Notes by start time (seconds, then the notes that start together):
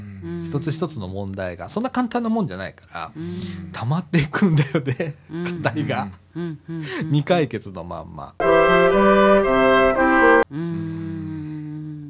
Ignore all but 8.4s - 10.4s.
8.40 E3 G4 C5 E5
8.67 F3
8.90 G3 B4 D5
9.42 C3 C5 E5
9.95 C4 E4 G4 C5
10.20 A#3